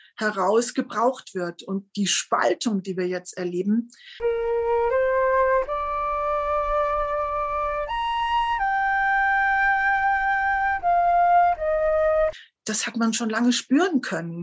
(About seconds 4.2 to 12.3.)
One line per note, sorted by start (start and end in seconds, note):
4.20 4.90 A#4
4.90 5.64 C5
5.66 7.87 D5
7.87 8.58 A#5
8.58 10.81 G5
10.81 11.55 F5
11.56 12.30 D#5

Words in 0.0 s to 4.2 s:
heraus gebraucht wird. Und die Spaltung, die wir jetzt erleben,